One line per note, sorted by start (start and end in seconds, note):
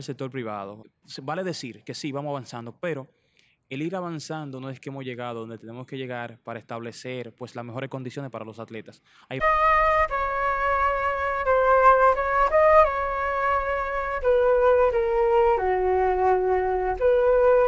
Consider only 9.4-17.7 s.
9.40 10.08 D#5
10.09 11.45 C#5
11.45 12.14 C5
12.15 12.49 C#5
12.50 12.84 D#5
12.84 14.22 C#5
14.22 14.91 B4
14.92 15.57 A#4
15.57 16.95 F#4
16.99 17.68 B4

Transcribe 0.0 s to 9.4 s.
sector privado. Vale decir que sí, vamos avanzando, pero el ir avanzando no es que hemos llegado donde tenemos que llegar para establecer pues las mejores condiciones para los atletas. Hay